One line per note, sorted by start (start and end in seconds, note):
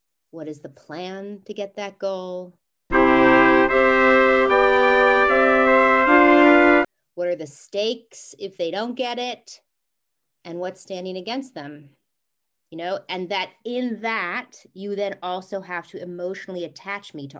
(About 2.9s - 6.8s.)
2.90 3.68 C3
2.90 3.68 E4
2.90 3.68 G4
2.90 3.69 C5
3.68 4.48 C4
3.68 6.05 G4
3.68 4.47 C5
3.68 4.48 E5
4.48 5.27 B3
4.48 5.66 D5
4.48 5.27 G5
5.28 6.05 C4
5.28 6.06 E5
5.66 6.44 C5
6.05 6.84 D4
6.05 6.85 F4
6.05 6.85 F5
6.44 6.84 B4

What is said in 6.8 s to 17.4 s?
what are the stakes if they don't get it and what's standing against them you know and that in that you then also have to emotionally attach me to